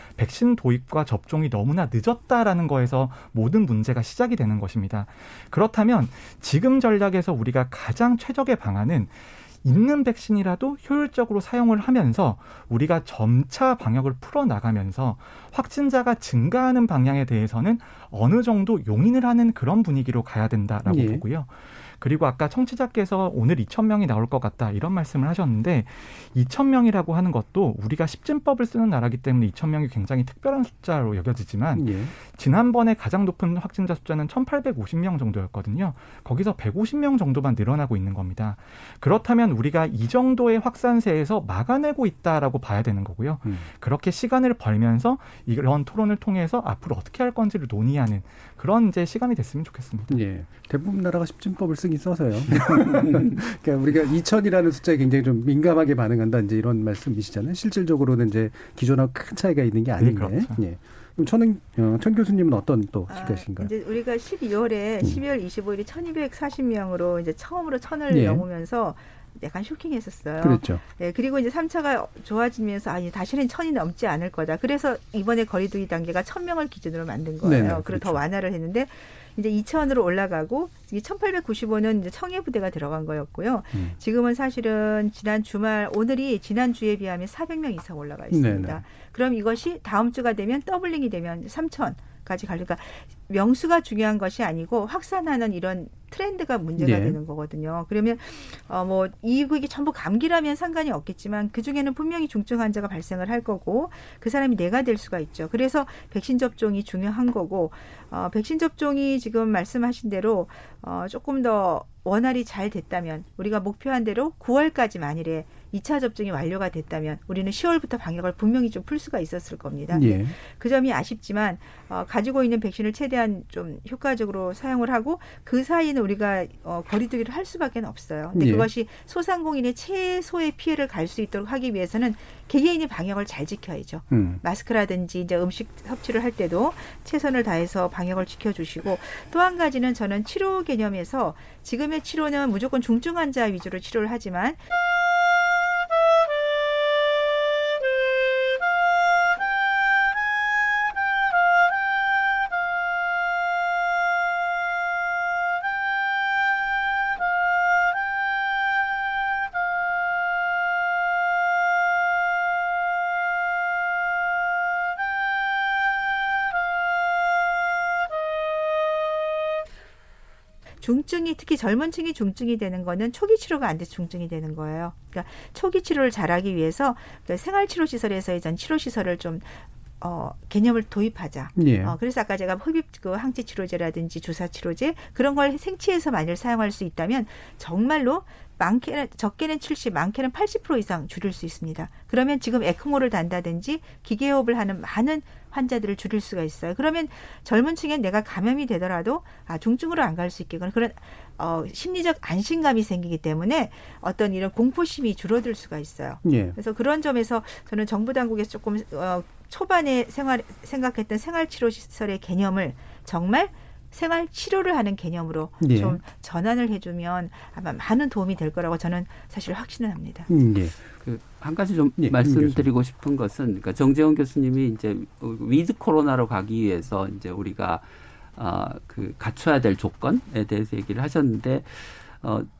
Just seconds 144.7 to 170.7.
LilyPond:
\new Staff \with { instrumentName = "clarinet" } { \time 4/4 \tempo 4 = 77 f''4. e''8 d''2 | c''4 f''4 g''4 gis''4 | g''8 f''8 g''4 f''2~ | f''2 g''2 |
f''4 g''2 f''4~ | f''1~ | f''2 g''2 | f''2 dis''2 | }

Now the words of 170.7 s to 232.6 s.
중증이 특히 젊은 층이 중증이 되는 거는 초기 치료가 안 돼서 중증이 되는 거예요. 그러니까 초기 치료를 잘하기 위해서 그러니까 생활치료시설에서의 전 치료시설을 좀 어, 개념을 도입하자. 예. 어, 그래서 아까 제가 흡입 그 항체 치료제라든지 주사 치료제 그런 걸 생치에서 만일 사용할 수 있다면 정말로 많게는 적게는 70, 많게는 80% 이상 줄일 수 있습니다. 그러면 지금 에크모를 단다든지 기계호흡을 하는 많은 환자들을 줄일 수가 있어요. 그러면 젊은 층에 내가 감염이 되더라도 아 중증으로 안 갈 수 있게거나 그런 어 심리적 안심감이 생기기 때문에 어떤 이런 공포심이 줄어들 수가 있어요. 예. 그래서 그런 점에서 저는 정부 당국에서 조금 어 초반에 생활 생각했던 생활 치료 시설의 개념을 정말 생활 치료를 하는 개념으로 예. 좀 전환을 해주면 아마 많은 도움이 될 거라고 저는 사실 확신을 합니다. 음, 예. 그한 가지 좀 예, 말씀드리고 싶은 것은 그러니까 정재원 교수님이 이제 with 코로나로 가기 위해서 이제 우리가 어그 갖춰야 될 조건에 대해서 얘기를 하셨는데 어